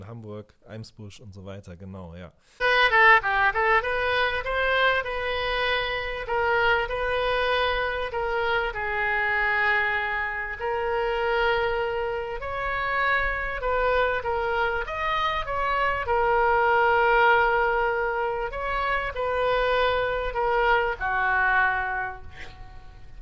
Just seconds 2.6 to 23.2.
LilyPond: \new Staff \with { instrumentName = "oboe" } { \time 4/4 \tempo 4 = 98 b'8 a'8 g'8 a'8 b'4 c''4 | b'2 ais'4 b'4~ | b'4 ais'4 gis'2~ | gis'4 ais'2. |
cis''2 b'4 ais'4 | dis''4 cis''4 ais'2~ | ais'2 cis''4 b'4~ | b'4 ais'4 fis'2 | }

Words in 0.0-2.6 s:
in Hamburg, Eimsbusch und so weiter, genau, ja.